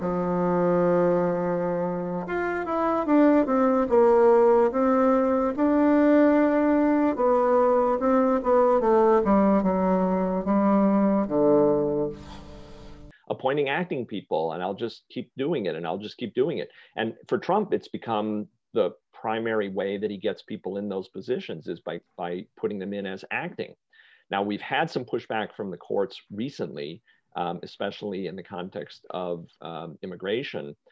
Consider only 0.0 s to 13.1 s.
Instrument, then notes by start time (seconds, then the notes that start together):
bassoon
0.00 F3
2.26 F4
2.65 E4
3.06 D4
3.45 C4
3.89 A#3
4.71 C4
5.56 D4
7.15 B3
7.99 C4
8.42 B3
8.80 A3
9.24 G3
9.62 F#3
10.45 G3
11.27 D3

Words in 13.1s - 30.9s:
appointing acting people and I'll just keep doing it and I'll just keep doing it. And for Trump, it's become the primary way that he gets people in those positions is by, by putting them in as acting. Now, we've had some pushback from the courts recently, um, especially in the context of um, immigration,